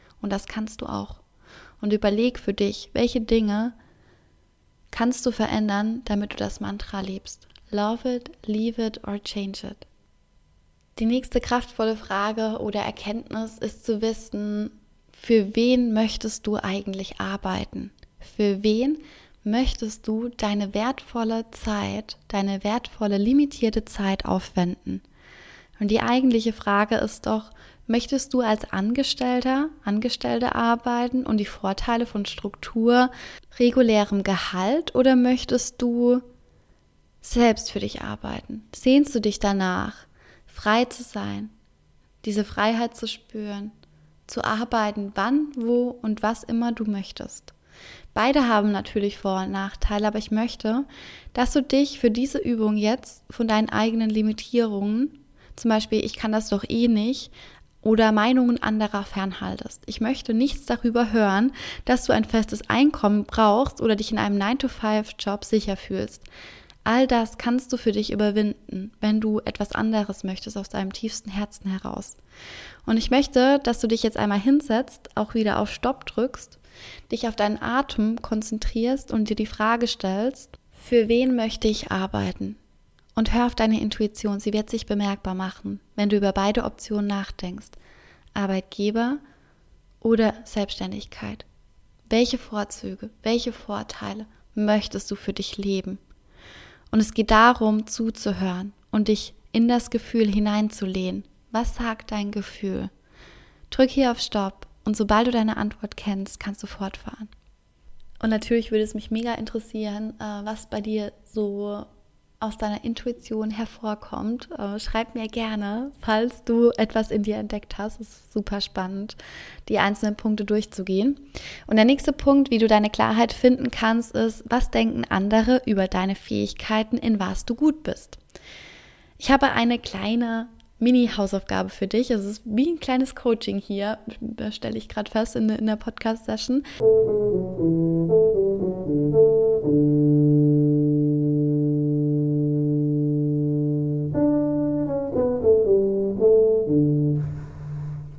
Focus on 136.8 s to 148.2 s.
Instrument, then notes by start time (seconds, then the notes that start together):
tuba
136.80 A3
137.06 G#3
137.31 F#3
137.59 E3
138.08 A3
138.33 G3
138.61 F#3
138.86 D3
139.11 A3
139.63 D3
144.13 D4
144.87 C#4
145.15 B3
145.42 A3
145.65 G3
146.19 A3
146.66 D3